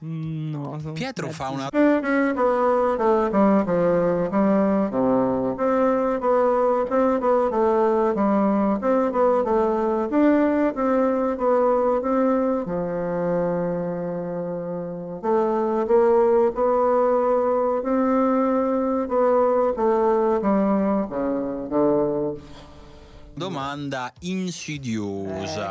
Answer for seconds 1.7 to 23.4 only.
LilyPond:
\new Staff \with { instrumentName = "bassoon" } { \time 4/4 \tempo 4 = 93 d'8 cis'8 b4 a8 g8 f4 | g4 c4 c'4 b4 | c'8 b8 a4 g4 c'8 b8 | a4 d'4 c'4 b4 |
c'4 f2.~ | f4 a4 ais4 b4~ | b4 c'2 b4 | a4 g4 cis4 d4 | }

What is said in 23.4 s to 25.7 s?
domanda insidiosa.